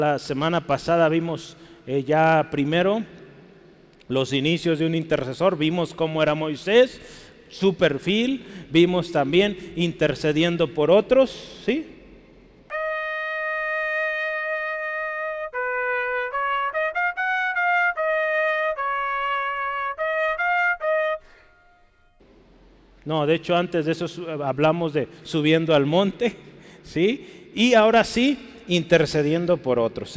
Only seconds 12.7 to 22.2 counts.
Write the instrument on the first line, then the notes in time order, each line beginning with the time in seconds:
trumpet
12.70 D#5
15.52 B4
16.31 C#5
16.73 D#5
16.94 F5
17.16 F#5
17.54 F5
17.96 D#5
18.75 C#5
19.97 D#5
20.37 F5
20.80 D#5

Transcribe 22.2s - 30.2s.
No, de hecho antes de eso hablamos de subiendo al monte, ¿sí? Y ahora sí, intercediendo por otros.